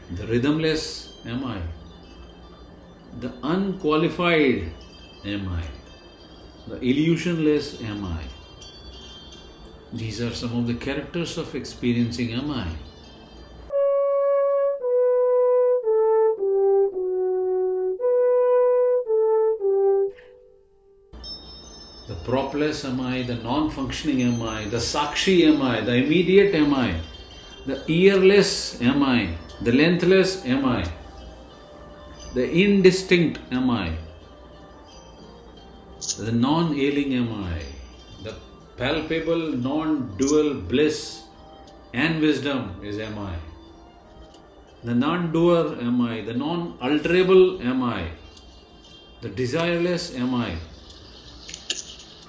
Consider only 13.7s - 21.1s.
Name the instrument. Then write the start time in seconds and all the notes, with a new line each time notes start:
horn
13.70 C#5
14.80 B4
15.83 A4
16.37 G4
16.92 F#4
17.99 B4
19.06 A4
19.59 G4